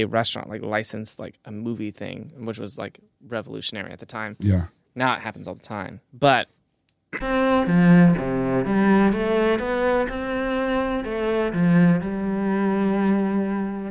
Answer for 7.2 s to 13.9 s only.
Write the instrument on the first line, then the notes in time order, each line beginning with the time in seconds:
cello
7.20 C4
7.66 F3
8.18 C3
8.65 G3
9.12 A3
9.59 B3
10.08 C4
11.04 A3
11.52 F3
12.00 G3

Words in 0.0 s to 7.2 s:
restaurant like licensed like a movie thing, which was like revolutionary at the time. Yeah. Now it happens all the time. But